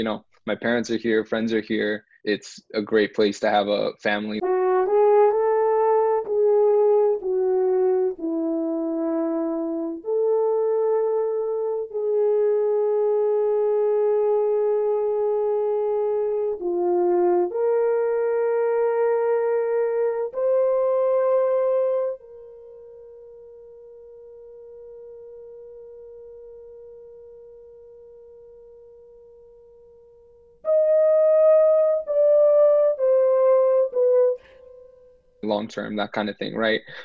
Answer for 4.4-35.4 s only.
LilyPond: \new Staff \with { instrumentName = "horn" } { \time 4/4 \tempo 4 = 64 fis'8 gis'8 a'4 gis'4 fis'4 | e'2 a'2 | gis'1~ | gis'4 f'4 ais'2~ |
ais'4 c''2 ais'4~ | ais'1~ | ais'1 | dis''4. d''4 c''4 b'8 | }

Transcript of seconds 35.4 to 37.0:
long term, that kind of thing, right?